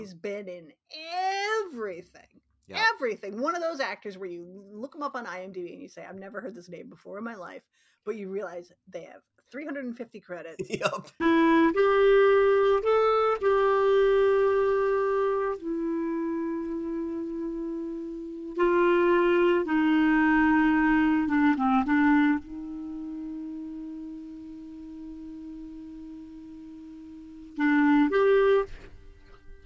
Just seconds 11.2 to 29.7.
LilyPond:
\new Staff \with { instrumentName = "clarinet" } { \time 4/4 \tempo 4 = 110 e'4 g'2 a'4 | g'1 | e'1~ | e'4. f'2 dis'8~ |
dis'2~ dis'8 d'8 c'8 d'8~ | d'8 dis'2.~ dis'8~ | dis'1~ | dis'2 d'4 g'4 | }